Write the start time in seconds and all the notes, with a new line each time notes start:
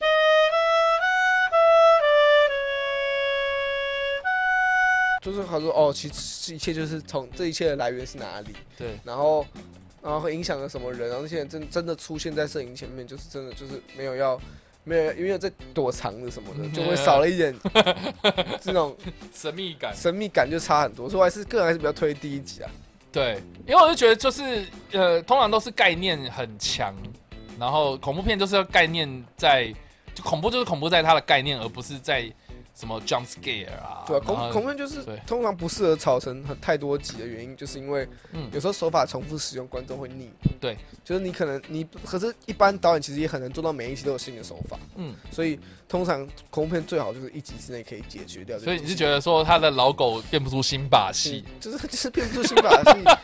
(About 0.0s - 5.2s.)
0.01 D#5
0.50 E5
1.00 F#5
1.51 E5
2.00 D5
2.48 C#5
4.23 F#5